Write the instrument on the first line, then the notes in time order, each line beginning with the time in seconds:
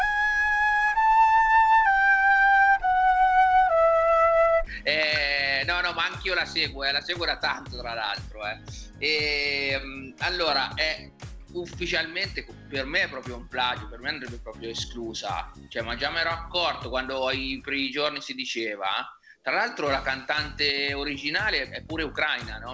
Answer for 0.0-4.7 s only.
flute
0.00 G#5
0.94 A5
1.85 G5
2.81 F#5
3.69 E5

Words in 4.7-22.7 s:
Eh, no, no, ma anch'io la seguo, eh, la seguo da tanto tra l'altro. Eh. E, mm, allora, è ufficialmente per me è proprio un plagio, per me andrebbe proprio esclusa. Cioè, ma già mi ero accorto quando ai primi giorni si diceva. Tra l'altro la cantante originale è pure ucraina, no?